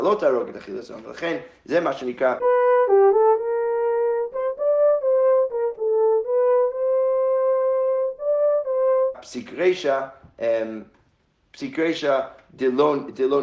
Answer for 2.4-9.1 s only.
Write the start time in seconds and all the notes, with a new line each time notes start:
2.40 B4
2.88 G4
3.12 A4
3.36 A#4
4.32 C5
4.57 D5
5.01 C5
5.50 A#4
5.77 A4
6.24 B4
6.71 C5
8.18 D5
8.64 C5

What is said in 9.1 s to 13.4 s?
פסיק רשע, אמ, פסיק רשע דלא